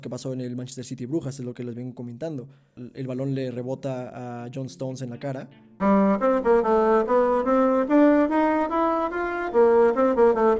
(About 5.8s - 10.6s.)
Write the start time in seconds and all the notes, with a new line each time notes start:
5.80 G3
6.20 C4
6.44 A#3
6.63 A3
7.06 B3
7.44 C4
7.88 D4
8.29 D#4
8.69 E4
9.10 F4
9.52 A#3
9.94 C4
10.15 A#3
10.34 A3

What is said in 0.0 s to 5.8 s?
que pasó en el Manchester City Brujas, es lo que les vengo comentando. El, balón le rebota a John Stones en la cara